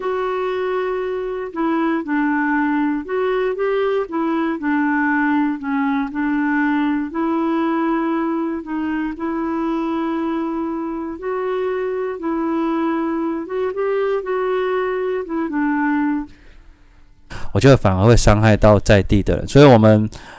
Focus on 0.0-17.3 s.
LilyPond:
\new Staff \with { instrumentName = "clarinet" } { \time 4/4 \tempo 4 = 118 fis'2. e'4 | d'2 fis'4 g'4 | e'4 d'2 cis'4 | d'2 e'2~ |
e'4 dis'4 e'2~ | e'2 fis'2 | e'2~ e'8 fis'8 g'4 | fis'2 e'8 d'4. | }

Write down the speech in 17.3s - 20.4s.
我觉得反而会伤害到在地的人。所以，我们。